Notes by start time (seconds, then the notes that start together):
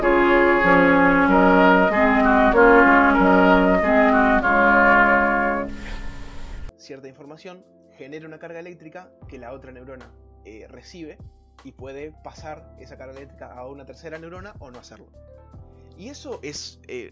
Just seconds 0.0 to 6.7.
0.00 C#3 F4 G#4 C#5
0.61 F3 C#4
1.27 F#3 A#4 D#5
1.89 G#3 C4 G#4
2.23 F#4
2.51 A#3 C#4 F4 C#5
2.85 G#3
3.13 F#3 A#4
3.21 D#5
3.81 G#3 C4 G#4
4.12 F#4
4.41 C#3 G#3 F4 C#5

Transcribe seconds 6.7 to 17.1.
cierta información genera una carga eléctrica que la otra neurona eh, recibe y puede pasar esa carga eléctrica a una tercera neurona o no hacerlo. Y eso es eh,